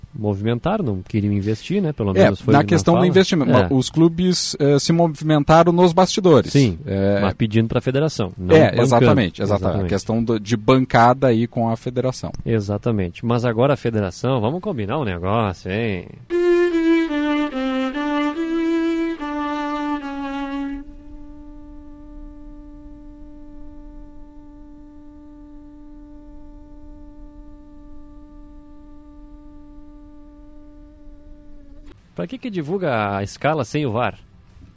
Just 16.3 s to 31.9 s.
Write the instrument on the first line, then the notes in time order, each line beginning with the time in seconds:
viola
16.30 F4
16.71 E4
17.08 D4
17.51 C4
17.93 D4
18.35 E4
19.19 D4
20.00 C#4
20.81 D4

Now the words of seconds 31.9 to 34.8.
Pra que que divulga a escala sem o VAR?